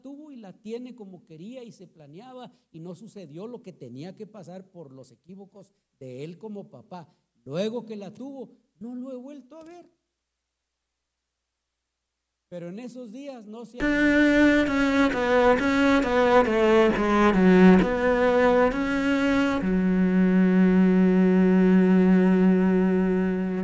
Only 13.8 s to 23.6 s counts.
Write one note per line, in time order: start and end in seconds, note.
13.80 14.67 D4
14.67 15.11 C#4
15.13 15.57 B3
15.59 16.03 C#4
16.03 16.45 B3
16.45 16.90 A3
16.96 17.34 G#3
17.34 17.79 F#3
17.82 18.71 B3
18.71 19.61 C#4
19.61 23.63 F#3